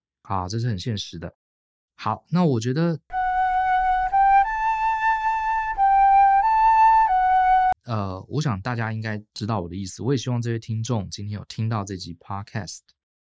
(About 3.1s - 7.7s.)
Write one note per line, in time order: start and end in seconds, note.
3.10 4.09 F#5
4.11 4.43 G5
4.43 5.75 A5
5.76 6.41 G5
6.42 7.07 A5
7.07 7.72 F#5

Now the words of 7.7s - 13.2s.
呃，我想大家应该知道我的意思。我也希望这些听众今天有听到这集 Podcast。